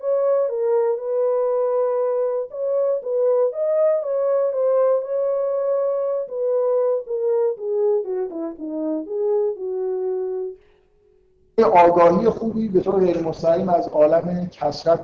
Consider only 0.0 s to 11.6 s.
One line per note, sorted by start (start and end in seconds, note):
0.00 0.49 C#5
0.49 0.97 A#4
0.97 2.48 B4
2.50 3.01 C#5
3.02 3.52 B4
3.52 4.02 D#5
4.02 4.52 C#5
4.52 5.01 C5
5.01 6.28 C#5
6.28 7.03 B4
7.06 7.57 A#4
7.57 8.04 G#4
8.04 8.29 F#4
8.30 8.55 E4
8.58 9.06 D#4
9.06 9.55 G#4
9.55 10.56 F#4